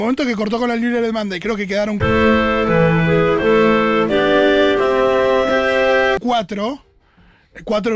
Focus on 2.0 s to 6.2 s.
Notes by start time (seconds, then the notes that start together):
2.00 A3 E4 A4 C5
2.67 E3 B4
3.05 G#4
3.37 A3 A4 C5
4.08 B3 D4 G4 D5
4.77 C4 E5
5.48 G4 C5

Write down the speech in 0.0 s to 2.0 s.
momento que cortó con la libre demanda, y creo que quedaron